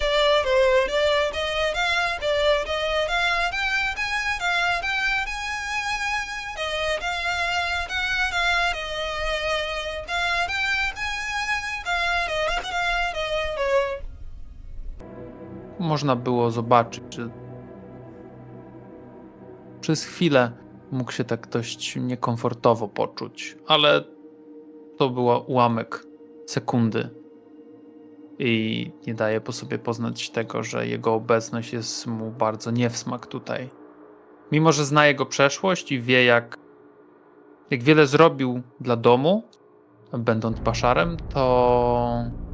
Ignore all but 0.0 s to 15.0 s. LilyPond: \new Staff \with { instrumentName = "violin" } { \time 4/4 \tempo 4 = 137 d''4 c''4 d''4 dis''4 | f''4 d''4 dis''4 f''4 | g''4 gis''4 f''4 g''4 | gis''2. dis''4 |
f''2 fis''4 f''4 | dis''2. f''4 | g''4 gis''2 f''4 | dis''8 f''16 fis''16 f''4 dis''4 cis''4 | }